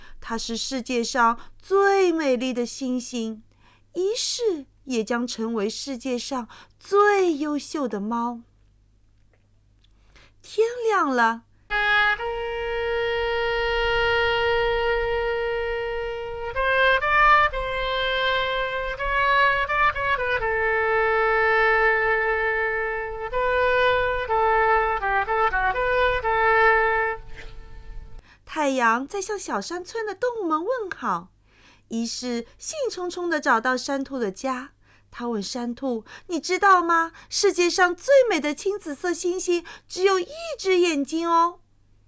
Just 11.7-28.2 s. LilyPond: \new Staff \with { instrumentName = "oboe" } { \time 4/4 \tempo 4 = 124 gis'4 ais'2.~ | ais'1~ | ais'2 c''4 d''4 | c''2. cis''4~ |
cis''8 d''8 cis''8 b'8 a'2~ | a'1 | b'2 a'4. g'8 | a'8 fis'8 b'4 a'2 | }